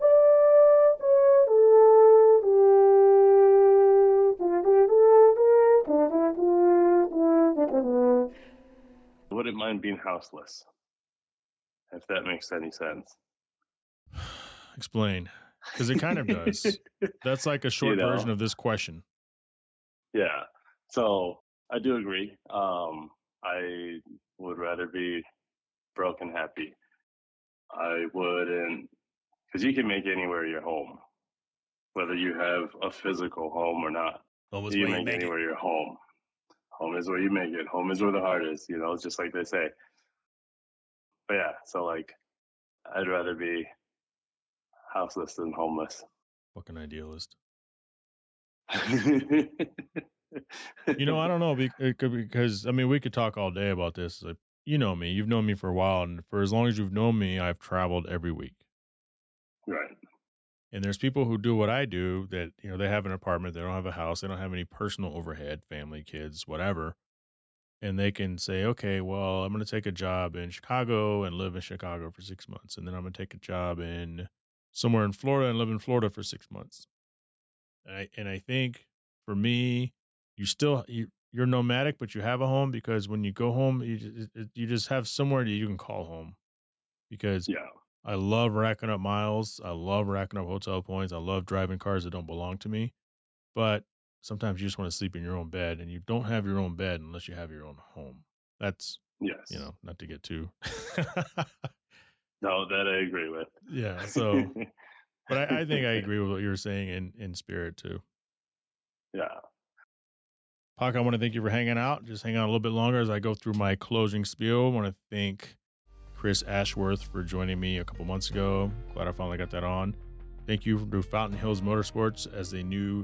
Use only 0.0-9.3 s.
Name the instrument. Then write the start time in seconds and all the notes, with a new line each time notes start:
horn
0.00 D5
1.00 C#5
1.47 A4
2.42 G4
4.39 F4
4.64 G4
4.88 A4
5.36 A#4
5.87 D4
6.10 E4
6.37 F4
7.11 E4
7.56 D4
7.71 C4
7.82 B3